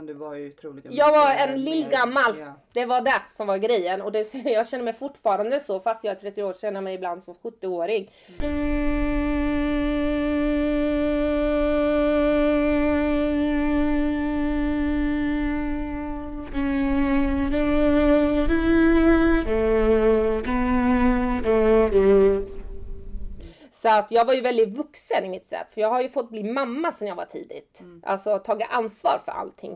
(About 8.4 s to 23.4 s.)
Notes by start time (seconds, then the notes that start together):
8.40 D4
16.52 C#4
17.51 D4
18.48 E4
19.45 A3
20.45 B3
21.44 A3
21.92 G3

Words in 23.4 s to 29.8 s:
Så att jag var ju väldigt vuxen i mitt sätt. För jag har ju fått bli mamma sedan jag var tidigt. Alltså tagit ansvar för allting.